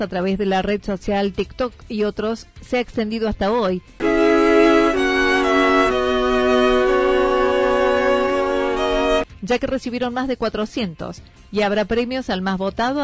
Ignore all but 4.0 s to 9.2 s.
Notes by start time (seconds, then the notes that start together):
4.00 C#4 E4 G#4 E5
4.92 A#3 C#4 F#4 F#5
5.43 E5
5.86 B3 D#5
6.86 C#4 C#5
8.30 A#3
8.76 D#5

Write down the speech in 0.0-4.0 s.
a través de la red social TikTok y otros se ha extendido hasta hoy,